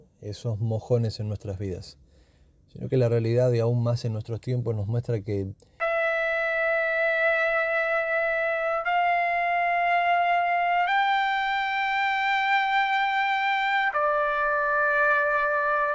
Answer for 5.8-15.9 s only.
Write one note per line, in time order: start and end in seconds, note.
5.80 8.85 E5
8.85 10.87 F5
10.87 13.92 G5
13.93 15.94 D5